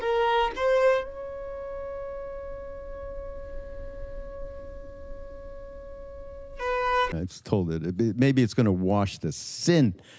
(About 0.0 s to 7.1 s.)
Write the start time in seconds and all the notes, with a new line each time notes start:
0.00 A#4
0.55 C5
1.04 C#5
6.59 B4